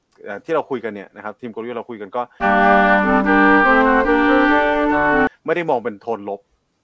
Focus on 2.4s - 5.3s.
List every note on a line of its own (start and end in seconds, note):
2.40 3.65 G3
2.40 3.01 A#3
2.40 3.23 D4
2.40 3.02 G4
3.02 3.22 C4
3.02 3.23 A4
3.22 3.63 D4
3.22 3.84 G4
3.22 3.64 A#4
3.63 4.04 A3
3.63 4.04 C4
3.63 4.05 C5
3.84 4.03 F#4
4.03 4.25 A#3
4.03 5.07 D4
4.03 4.86 G4
4.03 4.47 A#4
4.27 4.48 C4
4.48 4.90 D4
4.48 5.27 A4
4.90 5.27 D3
4.90 5.27 F#4
5.10 5.27 C4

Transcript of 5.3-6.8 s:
ไม่ได้มองเป็นโทนลบ